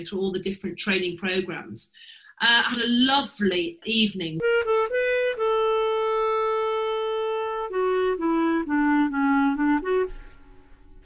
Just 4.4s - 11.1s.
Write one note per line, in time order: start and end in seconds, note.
4.40 4.63 A#4
4.65 4.88 A4
4.89 5.36 B4
5.37 7.70 A4
7.70 8.16 F#4
8.17 8.64 E4
8.65 9.09 D4
9.09 9.55 C#4
9.55 9.79 D4
9.82 10.05 F#4